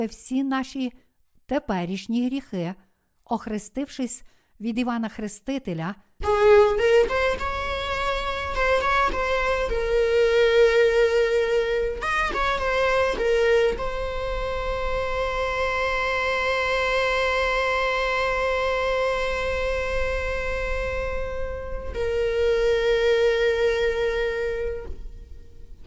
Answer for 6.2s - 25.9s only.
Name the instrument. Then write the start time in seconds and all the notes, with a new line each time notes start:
viola
6.23 G#4
6.78 A#4
7.08 C5
7.39 C#5
8.55 C5
8.81 C#5
9.12 C5
9.69 A#4
12.02 D#5
12.34 C#5
12.58 C5
13.18 A#4
13.78 C5
21.93 A#4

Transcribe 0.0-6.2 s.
всі наші теперішні гріхи, охрестившись від Івана Хрестителя,